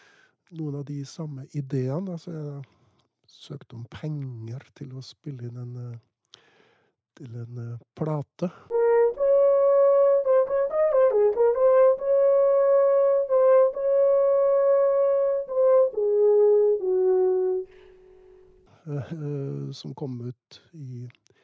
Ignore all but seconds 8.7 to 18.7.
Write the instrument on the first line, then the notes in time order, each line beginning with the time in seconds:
horn
8.70 A#4
9.17 C#5
10.24 C5
10.47 C#5
10.70 D#5
10.92 C5
11.10 G#4
11.36 A#4
11.54 C5
11.98 C#5
13.28 C5
13.73 C#5
15.47 C5
15.93 G#4
16.79 F#4